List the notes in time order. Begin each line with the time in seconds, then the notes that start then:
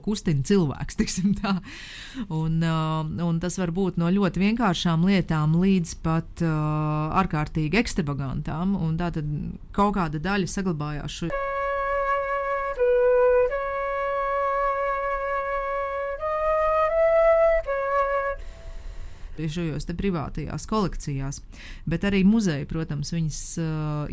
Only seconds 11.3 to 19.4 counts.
11.30 C#5
12.76 B4
13.49 C#5
16.18 D#5
16.89 E5
17.65 C#5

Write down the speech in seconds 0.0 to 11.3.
kustina cilvēks. Un, uh, un tas var būt no ļoti vienkāršām lietām līdz pat uh, ārkārtīgi ekstravagantām. Tātad kaut kāda daļa saglabājās